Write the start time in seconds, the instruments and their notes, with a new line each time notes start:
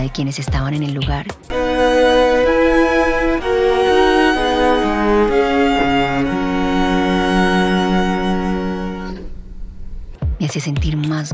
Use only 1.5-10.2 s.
1.50 cello B3, viola D#4, violin B4 F#5
2.43 cello E4, viola E4, violin G#5
3.38 cello A#3, viola F#4, violin A#4 F#5
3.88 cello D#4
4.34 cello B3, viola D#4, violin G#4
4.83 cello G#3
5.28 cello C#4, viola C#4, violin F5
5.82 cello C#3
6.24 cello F#3, violin A#4 F#5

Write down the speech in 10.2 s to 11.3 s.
me hacía sentir más